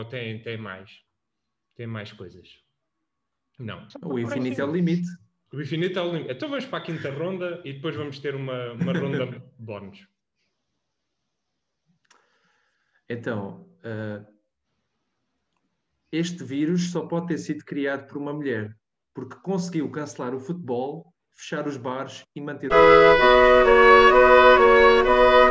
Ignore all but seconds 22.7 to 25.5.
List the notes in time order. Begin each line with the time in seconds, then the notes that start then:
22.70 E3 G#4 B4 E5
23.17 B3 F#4 D#5
23.64 A#3 C#5
24.09 B3 B4 D#5
24.56 A#3 C#5
25.04 B3 B4 D#5